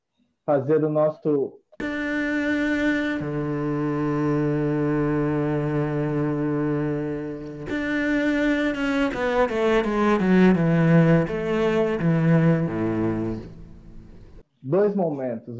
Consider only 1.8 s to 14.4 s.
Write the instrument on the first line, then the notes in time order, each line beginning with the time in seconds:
cello
1.80 D4
3.20 D3
7.69 D4
8.74 C#4
9.14 B3
9.49 A3
9.84 G#3
10.20 F#3
10.55 E3
11.27 A3
11.99 E3
12.67 A2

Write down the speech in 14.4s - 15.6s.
dois momentos.